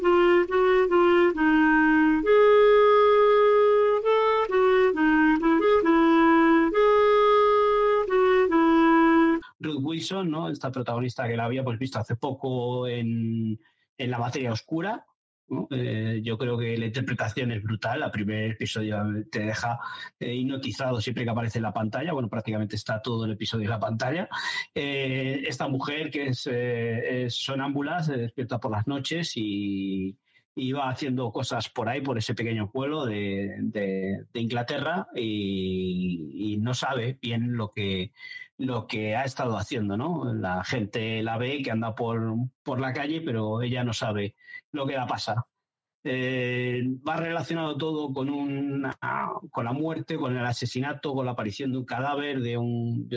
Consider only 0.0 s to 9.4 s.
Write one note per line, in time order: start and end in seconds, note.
0.00 0.45 F4
0.48 0.88 F#4
0.88 1.32 F4
1.34 2.23 D#4
2.23 4.02 G#4
4.02 4.47 A4
4.48 4.93 F#4
4.93 5.37 D#4
5.39 5.60 E4
5.60 5.82 G#4
5.82 6.71 E4
6.71 8.06 G#4
8.07 8.48 F#4
8.48 9.37 E4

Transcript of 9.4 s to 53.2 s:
Ruth Wilson, ¿no? esta protagonista que la habíamos visto hace poco en, en La materia oscura. Eh, yo creo que la interpretación es brutal. El primer episodio te deja eh, hipnotizado siempre que aparece en la pantalla. Bueno, prácticamente está todo el episodio en la pantalla. esta mujer que es, es sonámbula se despierta por las noches y, iba haciendo cosas por ahí, por ese pequeño pueblo de, de, Inglaterra y, no sabe bien lo que, lo que ha estado haciendo, ¿no? La gente la ve que anda por, por la calle, pero ella no sabe lo que la pasa. Eh, va relacionado todo con, una, con la muerte, con el asesinato, con la aparición de un cadáver de un, de